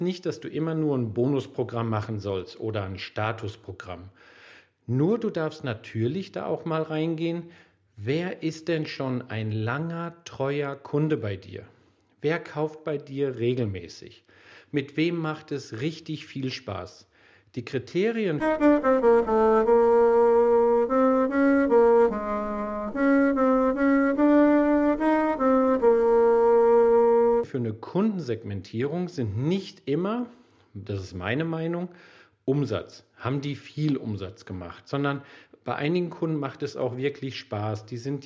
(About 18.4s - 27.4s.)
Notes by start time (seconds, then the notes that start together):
18.40 D#4
18.59 D4
18.83 C4
19.01 A#3
19.26 A3
19.64 A#3
20.88 C4
21.28 C#4
21.68 A#3
22.09 G#3
22.93 C#4
23.34 C4
23.74 C#4
24.15 D4
24.98 D#4
25.38 C4
25.80 A#3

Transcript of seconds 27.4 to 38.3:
für eine Kundensegmentierung sind nicht immer, das ist meine Meinung, Umsatz. Haben die viel Umsatz gemacht, sondern bei einigen Kunden macht es auch wirklich Spaß. Die sind